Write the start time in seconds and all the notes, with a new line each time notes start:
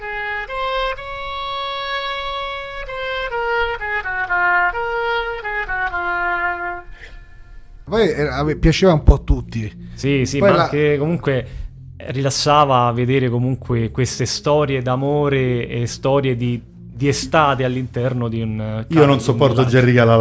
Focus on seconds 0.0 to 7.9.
0.00 G#4
0.48 C5
0.97 C#5
2.87 C5
3.30 A#4
3.79 G#4
4.03 F#4
4.28 F4
4.73 A#4
5.42 G#4
5.67 F#4
5.90 F4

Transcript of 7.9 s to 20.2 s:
Poi era- piaceva un po' a tutti. Sì, sì, Poi ma la- anche comunque rilassava vedere comunque queste storie d'amore e storie di, di estate all'interno di un... Io non sopporto Jerry Calà,